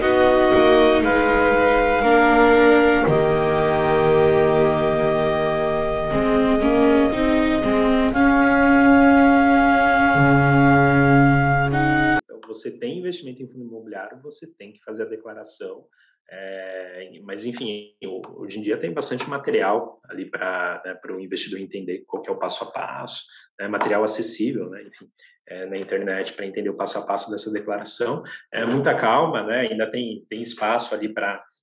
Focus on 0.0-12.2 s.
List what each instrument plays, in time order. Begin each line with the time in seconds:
0.00 double bass B3, viola D#4, violin F#4, clarinet D#5
0.54 double bass A#3
1.02 double bass G#3, violin B4, clarinet F5
2.02 double bass A#3, viola D4, violin A#4
3.05 double bass D#3, viola A#3, violin G4, clarinet D#5
6.11 double bass G#3, viola C4, violin G#4
6.60 double bass A#3, viola C#4
7.11 double bass C4, viola D#4
7.63 double bass G#3, viola C4
8.12 double bass C#4, viola C#4, clarinet F5
10.15 double bass C#3
11.72 viola D#4, clarinet F#5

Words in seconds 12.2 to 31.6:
Então, você tem investimento em fundo imobiliário, você tem que fazer a declaração. É, mas enfim, hoje em dia tem bastante material ali para né, o investidor entender qual é o passo a passo, né, material acessível, né, enfim, é, na internet para entender o passo a passo dessa declaração. É muita calma, né, ainda tem, tem espaço ali para